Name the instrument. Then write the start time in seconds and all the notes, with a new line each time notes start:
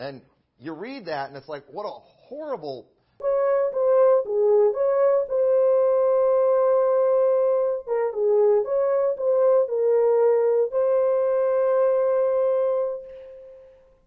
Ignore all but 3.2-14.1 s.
horn
3.20 C#5
3.72 C5
4.25 G#4
4.73 C#5
5.28 C5
7.87 A#4
8.13 G#4
8.64 C#5
9.16 C5
9.68 A#4
10.71 C5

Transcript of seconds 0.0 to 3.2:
And you read that, and it's like, what a horrible,